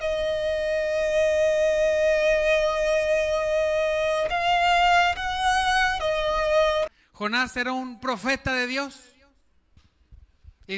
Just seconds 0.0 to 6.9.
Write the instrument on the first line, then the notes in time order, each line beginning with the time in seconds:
violin
0.00 D#5
4.29 F5
5.15 F#5
6.00 D#5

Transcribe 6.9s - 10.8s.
Jonás era un profeta de Dios. Y